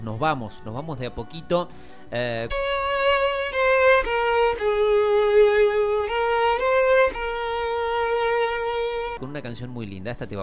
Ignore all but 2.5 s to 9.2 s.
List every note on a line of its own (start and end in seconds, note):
2.50 3.52 C#5
3.52 4.03 C5
4.04 4.55 A#4
4.58 6.08 G#4
6.08 6.59 A#4
6.59 7.10 C5
7.13 9.17 A#4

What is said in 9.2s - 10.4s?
con una canción muy linda. Esta te va